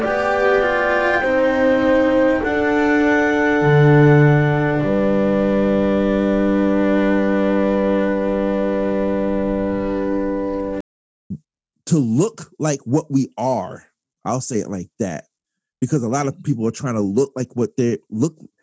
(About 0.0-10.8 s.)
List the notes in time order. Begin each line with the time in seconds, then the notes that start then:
0.00 B3 G4 D5 G5
0.61 F4
1.20 C4 D#4 C5
2.40 D4 A4 F#5
3.61 D3
4.82 G3 B4 G5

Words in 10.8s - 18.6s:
to look like what we are, I'll say it like that. Because a lot of people are trying to look like what they look